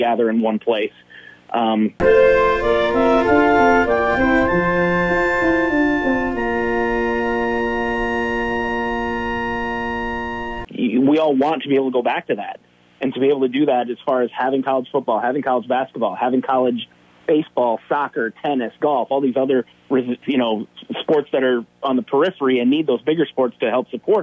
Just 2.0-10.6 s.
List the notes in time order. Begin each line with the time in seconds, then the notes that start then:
2.00 A3 F4 C5
2.61 A#3 A#4 D5
2.93 C4 E5
3.23 D4 A4 F5
3.58 C4
3.85 A#3 D5 G5
4.16 C4 E4 C5
4.47 F3 F4 A5
5.09 F4
5.41 E4
5.69 D4 D5
6.04 C4
6.33 A#3 A#5